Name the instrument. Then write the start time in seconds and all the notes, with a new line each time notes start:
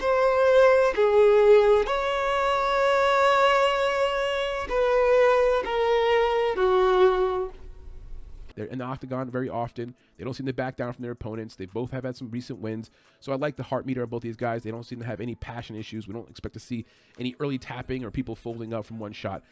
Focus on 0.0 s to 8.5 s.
violin
0.00 C5
0.95 G#4
1.86 C#5
4.69 B4
5.65 A#4
6.55 F#4